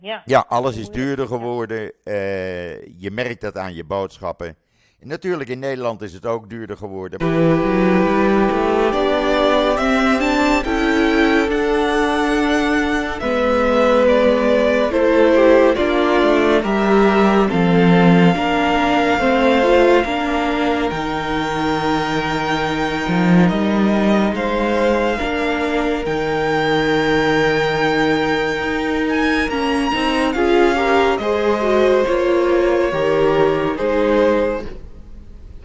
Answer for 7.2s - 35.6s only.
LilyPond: <<
  \new Staff \with { instrumentName = "violin" } { \time 4/4 \tempo 4 = 70 b'2 d''4 e''8 a''8 | g''4 fis''2 e''4 | d''4 c''4 d''4 e''4 | f''1 |
g''2. dis''4 | f''2 g''2~ | g''4. gis''8 ais''4 f''4 | dis''4 cis''2 c''4 | }
  \new Staff \with { instrumentName = "violin" } { \time 4/4 g'1 | a'2. b'4~ | b'4 a'8 g'8 f'4 ais'4 | a'4 ais'4 c''4 ais'4~ |
ais'1 | c''4 ais'2.~ | ais'2. gis'8 ais'8 | c''2 ais'4 gis'4 | }
  \new Staff \with { instrumentName = "viola" } { \time 4/4 e'2 d'4 c'8 d'8 | e'4 d'2 b4~ | b4 e'4 d'4 g'4 | c'4 d'4 c'8 f'8 d'4 |
dis'1~ | dis'4 d'4 dis'2~ | dis'2 cis'8 dis'8 f'8 g'8 | gis'8 fis'8 f'4 g'4 dis'4 | }
  \new Staff \with { instrumentName = "cello" } { \time 4/4 e8 fis8 g8 a8 b4 c'4 | cis'4 d'2 gis4~ | gis4 a4 ais8 a8 g4 | f4 ais4 a4 ais4 |
dis2~ dis8 f8 g4 | gis4 ais4 dis2~ | dis4 dis'4 ais8 c'8 cis'4 | gis4 ais4 dis4 gis4 | }
>>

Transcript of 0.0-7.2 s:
Ja. Ja, alles is duurder geworden. Je merkt dat aan je boodschappen. En natuurlijk, in Nederland is het ook duurder geworden.